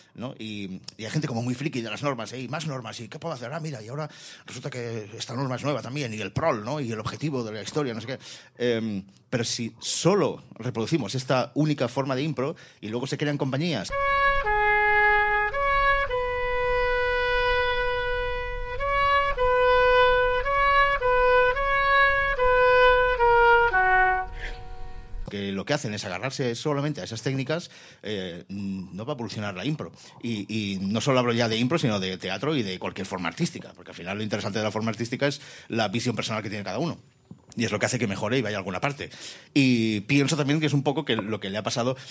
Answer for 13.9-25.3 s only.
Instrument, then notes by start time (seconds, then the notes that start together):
oboe
13.90 C#5
14.44 G#4
15.52 C#5
16.08 B4
18.78 C#5
19.37 B4
20.44 C#5
21.00 B4
21.54 C#5
22.37 B4
23.18 A#4
23.71 F#4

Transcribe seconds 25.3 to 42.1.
que lo que hacen es agarrarse solamente a esas técnicas, eh, no va a evolucionar la impro. Y, y no solo hablo ya de impro, sino de teatro y de cualquier forma artística, porque al final lo interesante de la forma artística es la visión personal que tiene cada uno. Y es lo que hace que mejore y vaya a alguna parte. Y pienso también que es un poco que lo que le ha pasado